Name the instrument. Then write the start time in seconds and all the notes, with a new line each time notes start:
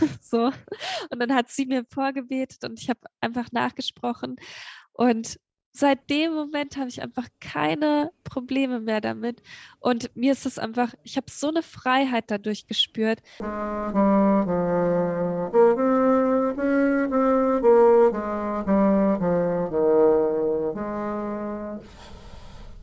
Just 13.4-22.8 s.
bassoon
13.40 G#3
13.92 G3
14.45 F3
15.51 A#3
15.75 C4
16.56 C#4
17.09 C4
17.61 A#3
18.11 G#3
18.65 G3
19.18 F3
19.69 D#3
20.73 G#3